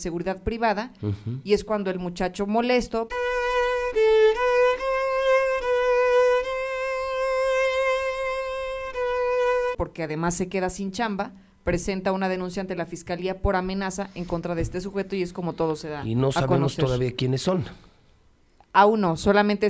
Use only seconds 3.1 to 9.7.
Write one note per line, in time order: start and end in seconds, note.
3.10 3.93 B4
3.94 4.35 A4
4.35 4.76 B4
4.79 5.61 C5
5.61 6.43 B4
6.43 8.93 C5
8.93 9.75 B4